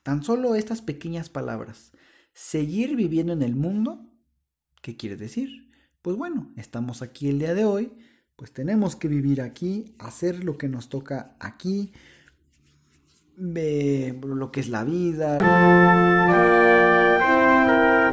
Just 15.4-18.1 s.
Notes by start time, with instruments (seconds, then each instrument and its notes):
15.40 double bass F3, horn F4, trumpet A4, clarinet A5
16.27 trumpet D5, clarinet G5
16.33 double bass A#3
17.20 double bass C4, horn E4, trumpet C5
17.67 trumpet A#4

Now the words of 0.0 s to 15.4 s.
Tan solo estas pequeñas palabras. Seguir viviendo en el mundo, ¿qué quiere decir? Pues bueno, estamos aquí el día de hoy, pues tenemos que vivir aquí, hacer lo que nos toca aquí, lo que es la vida,